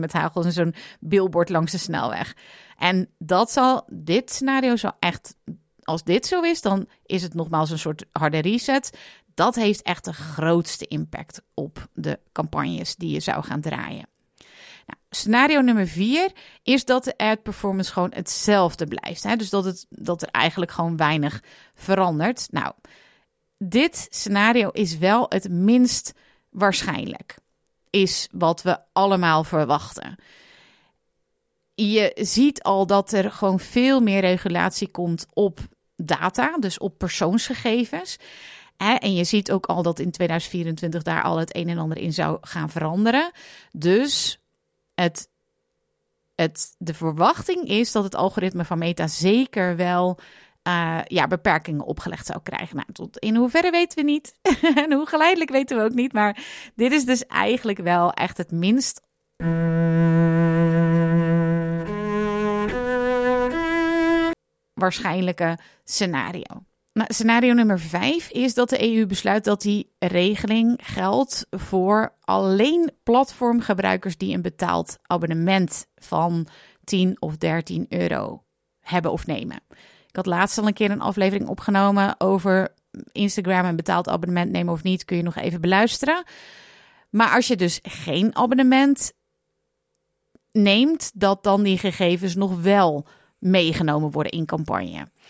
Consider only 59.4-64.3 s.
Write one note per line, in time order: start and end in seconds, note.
59.40 61.86 E3
61.86 62.68 G#3
62.71 63.51 B3
63.51 64.33 E4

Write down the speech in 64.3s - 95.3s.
waarschijnlijke scenario. Nou, scenario nummer 5 is dat de EU besluit dat die regeling geldt voor alleen platformgebruikers die een betaald abonnement van 10 of 13 euro hebben of nemen. Ik had laatst al een keer een aflevering opgenomen over Instagram en betaald abonnement nemen of niet. Kun je nog even beluisteren. Maar als je dus geen abonnement neemt, dat dan die gegevens nog wel meegenomen worden in campagne,